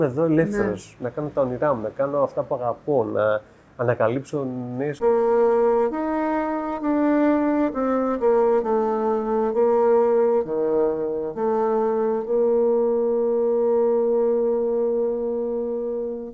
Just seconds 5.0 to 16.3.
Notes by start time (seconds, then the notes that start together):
5.00 A#3
5.90 D#4
6.81 D4
7.73 C4
8.19 A#3
8.62 A3
9.53 A#3
10.44 D#3
11.34 A3
12.25 A#3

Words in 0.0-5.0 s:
εδώ ελεύθερος. Να κάνω τα ονειρά μου, να κάνω αυτά που αγαπώ, να ανακαλύψω νέες